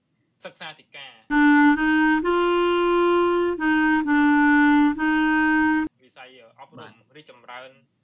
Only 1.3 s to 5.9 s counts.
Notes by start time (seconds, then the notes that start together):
1.30 D4
1.75 D#4
2.21 F4
3.57 D#4
4.04 D4
4.95 D#4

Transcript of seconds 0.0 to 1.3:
សិក្សាធិការ